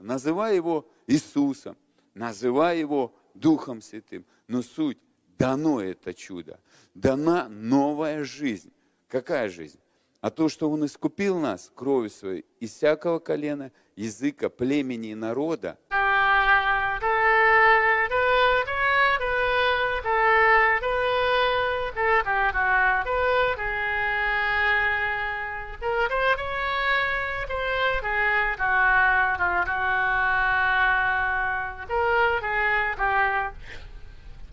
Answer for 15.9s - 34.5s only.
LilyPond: \new Staff \with { instrumentName = "oboe" } { \time 4/4 \tempo 4 = 109 g'2 a'2 | b'4 cis''4 b'4. a'8~ | a'4 b'2 a'8 g'8 | fis'4 b'4 gis'2~ |
gis'2 ais'8 c''8 cis''4~ | cis''4 c''4 gis'4 fis'4~ | fis'8 f'8 fis'2.~ | fis'4 ais'4 gis'4 g'4 | }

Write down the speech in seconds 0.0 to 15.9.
Называй его Иисусом. Называй его Духом Святым. Но суть дано это чудо, дана новая жизнь. Какая жизнь? А то, что Он искупил нас кровью своей из всякого колена, языка, племени и народа,